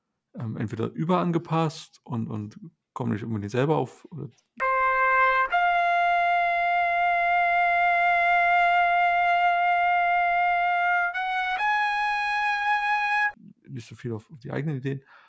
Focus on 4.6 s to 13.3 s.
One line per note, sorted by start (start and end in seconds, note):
4.60 5.47 C5
5.51 11.13 F5
11.13 11.57 F#5
11.57 13.31 G#5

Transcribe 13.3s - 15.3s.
nicht so viel auf die eigenen Ideen,